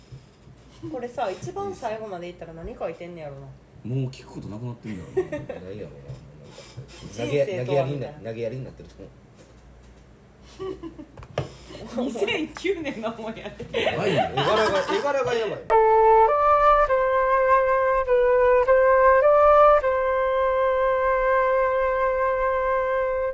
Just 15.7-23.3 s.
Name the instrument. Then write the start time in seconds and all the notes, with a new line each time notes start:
flute
15.70 A4
16.27 D5
16.88 C5
18.06 B4
18.66 C5
19.21 D5
19.82 C5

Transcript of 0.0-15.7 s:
これさ一番最後までいったら何書いてんねやろな。もう聞くことなくなってるんだろうなぱ何やろうなな。ん投げ生投げやりにな投げやりになってると思う 2009年の本やってやばいよ。絵柄が絵柄がやばいもん。